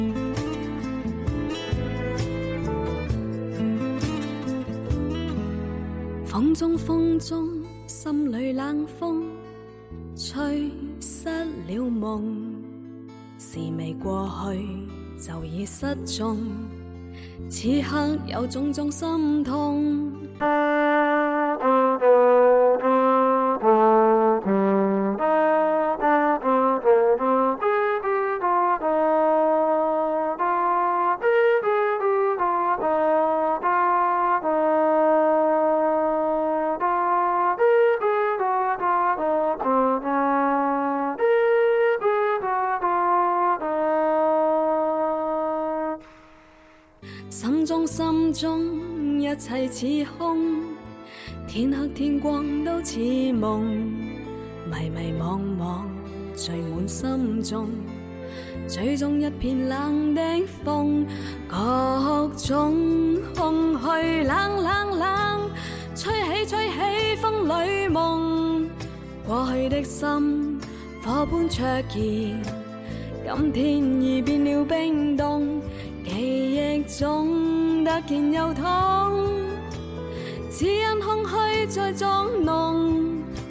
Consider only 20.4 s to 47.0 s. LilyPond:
\new Staff \with { instrumentName = "trombone" } { \time 4/4 \tempo 4 = 75 d'4. c'8 b4 c'4 | a4 g4 dis'4 d'8 c'8 | ais8 c'8 gis'8 g'8 f'8 dis'4.~ | dis'8 f'4 ais'8 gis'8 g'8 f'8 dis'8~ |
dis'8 f'4 dis'2~ dis'8~ | dis'8 f'4 ais'8 gis'8 fis'8 f'8 dis'8 | c'8 cis'4. ais'4 gis'8 fis'8 | f'4 dis'2. | }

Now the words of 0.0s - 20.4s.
风中风中，心里冷风，吹失了梦。事未过去，就已失踪。此刻有种种心痛，